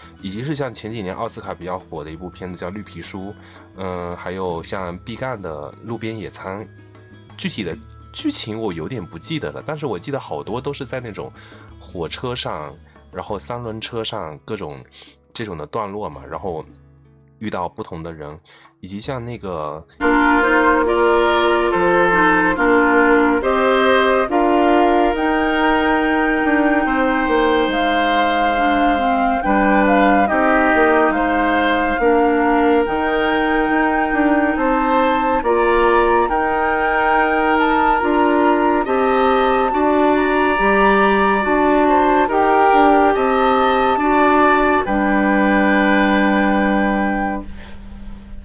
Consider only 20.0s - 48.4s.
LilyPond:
<<
  \new Staff \with { instrumentName = "flute" } { \time 4/4 \tempo 4 = 70 ais'8 c''8 d''4 c''4 ais'4 | dis''4 f''4 g''2~ | g''4 f''2 g''8 f''8 | dis''4 f''2 g''4~ |
g''4 a''4 ais''4 g''4~ | g''8 a''8 ais''4 a''4. ais''8~ | ais''4 a''4 g''4 a''4~ | a''4 g''2. | }
  \new Staff \with { instrumentName = "oboe" } { \time 4/4 f'4 ais'4 a'4 f'4 | c''4 ais'2. | c''2. b'4 | g'4 c''4 ais'2~ |
ais'4 c''4 d''4 ais'4~ | ais'2 dis''4 d''4~ | d''4. c''8 ais'4 dis''4 | d''4 b'2. | }
  \new Staff \with { instrumentName = "clarinet" } { \time 4/4 d'8 dis'8 f'4. dis'8 d'4 | g'4 f'4 dis'2~ | dis'2 d'8 c'8 d'4 | dis'2 d'4 dis'4~ |
dis'2 f'4 dis'4~ | dis'4 f'4 g'4 fis'4 | g'4 fis'4 g'2 | fis'4 d'2. | }
  \new Staff \with { instrumentName = "bassoon" } { \time 4/4 ais2 f4 ais4 | c'4 d'4 dis'4. d'8 | c'8 ais8 gis2 g4 | c'8 ais8 gis4 ais4 dis4 |
dis'8 d'8 c'4 ais4 dis'4~ | dis'4 d'4 c'4 d'4 | g4 d'4 dis'8 d'8 c'4 | d'4 g2. | }
>>